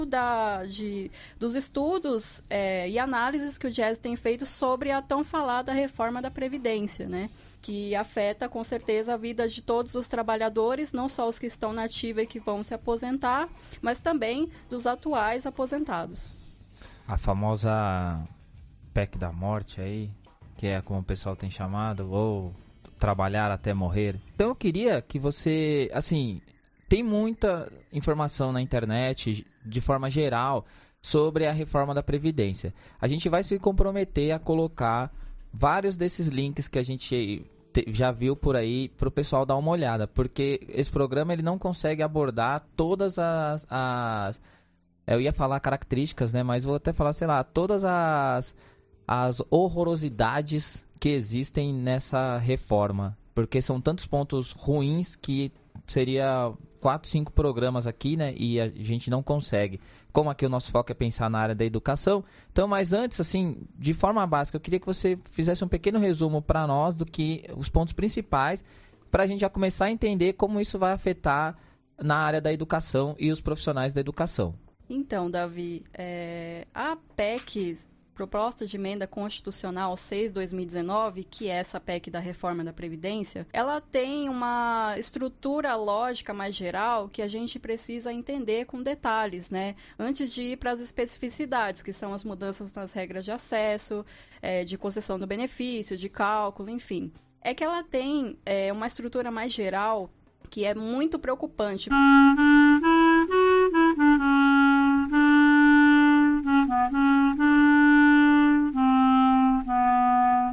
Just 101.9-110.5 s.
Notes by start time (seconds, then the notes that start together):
101.90 C#4
102.35 D4
102.80 E4
103.27 F#4
103.70 E4
103.96 D4
104.17 C#4
105.09 D4
106.43 C#4
106.66 B3
106.89 C#4
107.36 D4
108.72 C4
109.64 B3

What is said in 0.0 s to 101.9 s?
da, de, dos estudos é, e análises que o Jazz tem feito sobre a tão falada reforma da Previdência, né? Que afeta com certeza a vida de todos os trabalhadores, não só os que estão na ativa e que vão se aposentar, mas também dos atuais aposentados. A famosa PEC da morte aí, que é como o pessoal tem chamado, ou trabalhar até morrer. Então eu queria que você, assim, tem muita informação na internet, de forma geral, sobre a reforma da Previdência. A gente vai se comprometer a colocar vários desses links que a gente já viu por aí para o pessoal dar uma olhada, porque esse programa ele não consegue abordar todas as, as eu ia falar características, né, mas vou até falar, sei lá, todas as as horrorosidades que existem nessa reforma. Porque são tantos pontos ruins que seria quatro, cinco programas aqui, né? E a gente não consegue. Como aqui o nosso foco é pensar na área da educação. Então, mas antes, assim, de forma básica, eu queria que você fizesse um pequeno resumo para nós do que os pontos principais, para a gente já começar a entender como isso vai afetar na área da educação e os profissionais da educação. Então, Davi, é, a PEC proposta de emenda constitucional 6/2019, que é essa PEC da reforma da previdência, ela tem uma estrutura lógica mais geral que a gente precisa entender com detalhes, né? Antes de ir para as especificidades, que são as mudanças nas regras de acesso, é, de concessão do benefício, de cálculo, enfim. É que ela tem é, uma estrutura mais geral que é muito preocupante,